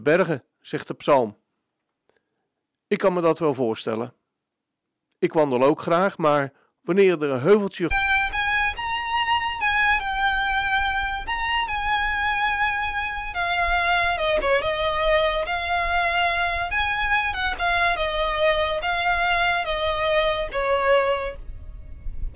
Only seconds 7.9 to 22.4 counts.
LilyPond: \new Staff \with { instrumentName = "violin" } { \time 4/4 \tempo 4 = 143 g''4 gis''4 ais''2 | gis''4 g''2. | ais''4 gis''2.~ | gis''4 f''2 dis''8 cis''8 |
dis''2 f''2~ | f''4 gis''4. fis''8 f''4 | dis''2 f''2 | dis''2 cis''2 | }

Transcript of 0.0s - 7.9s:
bergen, zegt de psalm. Ik kan me dat wel voorstellen. Ik wandel ook graag, maar wanneer er een heuveltje